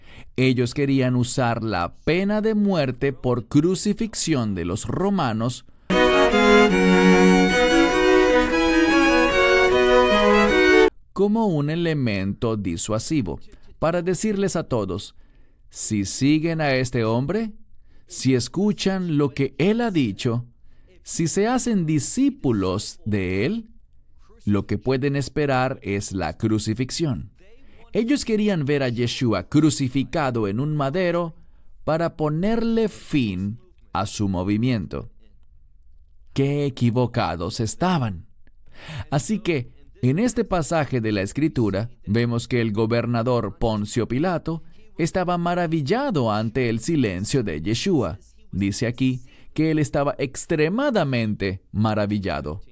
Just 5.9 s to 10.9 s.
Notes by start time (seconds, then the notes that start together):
5.90 B3 D#4 F#4 D#5
6.11 A#3 C#4
6.28 G#3 B3 G#4 F5
6.69 F#3 C#4 A#4 F#5
7.51 B3 D#4 B4
7.70 C#4 E4
7.91 D#4 F#4
8.29 B3 D#4
8.50 E4 G#5
8.70 D#4
8.89 C#4 C#5
9.08 B3
9.30 A#3 F#4 F#5
9.69 B3 B4 D#5
10.09 G#3 G#4
10.33 E5
10.47 D#4 F#4 F#5
10.70 A4